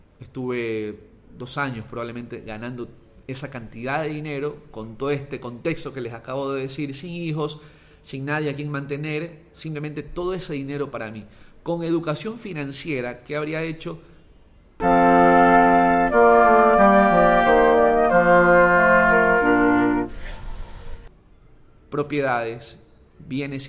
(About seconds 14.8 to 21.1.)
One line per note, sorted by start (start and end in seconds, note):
14.80 16.12 F3
14.80 16.11 C4
14.80 16.11 A4
14.80 16.10 F5
16.10 18.73 A#3
16.10 16.43 A#3
16.10 16.77 F4
16.10 17.41 D5
16.43 16.76 A3
16.77 17.10 G3
16.77 18.09 G4
17.10 17.43 F3
17.44 18.11 D#3
17.44 17.75 C5
17.75 17.91 D5
17.94 18.09 D#5
18.09 19.40 F3
18.09 20.07 F4
18.09 19.08 C5
18.73 19.39 A3
19.09 20.08 A#4
19.40 20.06 A#2
19.40 20.06 D4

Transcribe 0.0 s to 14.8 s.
Estuve dos años probablemente ganando esa cantidad de dinero con todo este contexto que les acabo de decir, sin hijos, sin nadie a quien mantener, simplemente todo ese dinero para mí. Con educación financiera, ¿qué habría hecho?